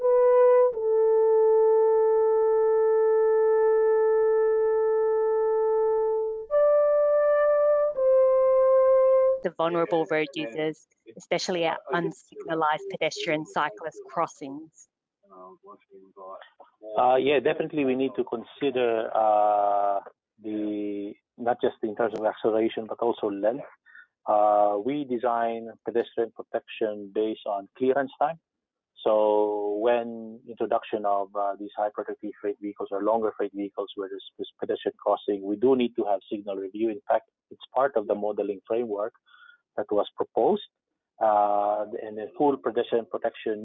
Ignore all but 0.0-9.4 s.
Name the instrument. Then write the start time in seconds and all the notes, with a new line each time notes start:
horn
0.00 B4
0.73 A4
6.50 D5
7.95 C5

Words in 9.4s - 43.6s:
the vulnerable road users, especially at unsignalized pedestrian cyclist crossings? Uh, yeah, definitely we need to consider uh, the not just in terms of acceleration but also length. Uh, we design pedestrian protection based on clearance time. So when introduction of uh, these high productivity freight vehicles or longer freight vehicles where there's pedestrian crossing, we do need to have signal review. In fact, it's part of the modeling framework that was proposed, uh, and the full pedestrian protection